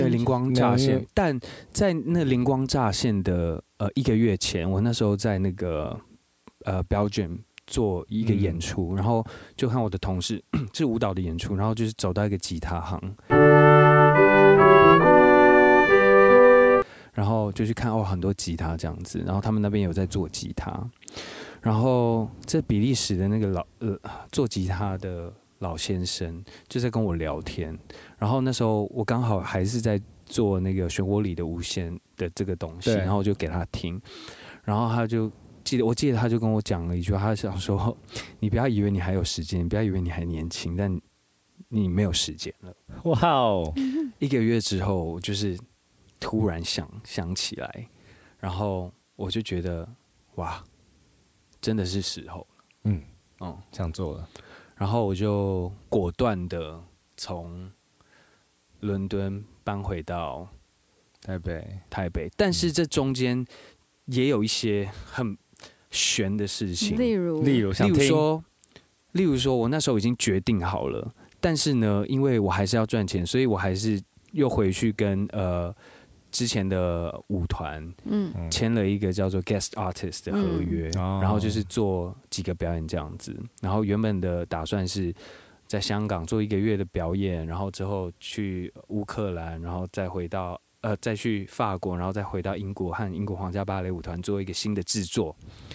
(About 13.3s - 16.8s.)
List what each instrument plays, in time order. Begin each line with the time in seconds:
13.30 tuba D3, trombone D4, horn F#4, trumpet A4
14.14 tuba G3, horn G4, trumpet B4
14.55 tuba F#3, trombone E4, trumpet C#5
14.81 tuba E3
14.99 tuba B3, trombone D4, horn F#4, trumpet D5
15.87 tuba G3, trombone G4, horn B4
16.29 tuba B3